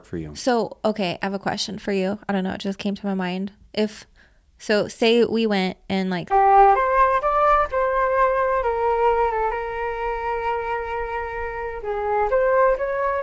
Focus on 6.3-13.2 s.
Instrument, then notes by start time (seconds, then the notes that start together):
flute
6.30 G4
6.75 C5
7.21 D5
7.71 C5
8.63 A#4
9.31 A4
9.50 A#4
11.83 G#4
12.30 C5
12.77 C#5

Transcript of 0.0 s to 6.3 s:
for you. So, okay, I have a question for you. I don't know, it just came to my mind. If so, say we went and like